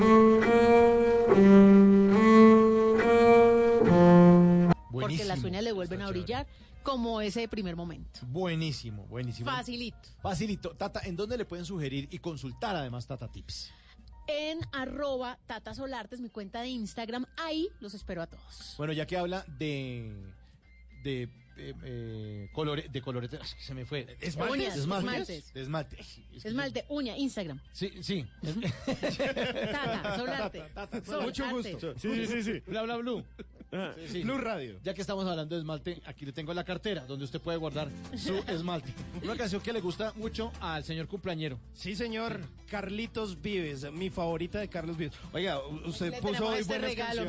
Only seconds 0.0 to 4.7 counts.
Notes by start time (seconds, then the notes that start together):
0.00 A3
0.44 A#3
1.32 G3
2.15 A3
3.01 A#3
3.87 F3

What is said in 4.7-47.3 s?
Porque Buenísimo. las uñas le vuelven Está a brillar como ese primer momento. Buenísimo, buenísimo. Facilito. Facilito. Tata, ¿en dónde le pueden sugerir y consultar además Tata Tips? En arroba Tata Solartes, mi cuenta de Instagram. Ahí los espero a todos. Bueno, ya que habla de de eh, eh, colore, de colorete, se me fue. Esmaltes. Uñas, Esmaltes. esmaltes. De esmalte. Es que- Esmalte, uña, Instagram. Sí, sí. Tata, Solarte. Mucho Solarte. gusto. Sí, sí, sí, sí. Bla, bla, blue. Sí, sí. Blue Radio. Ya que estamos hablando de esmalte, aquí le tengo la cartera donde usted puede guardar su esmalte. Una canción que le gusta mucho al señor cumpleañero. Sí, señor. Carlitos Vives, mi favorita de Carlos Vives. Oiga, usted Le puso hoy este buenas regalo, canciones.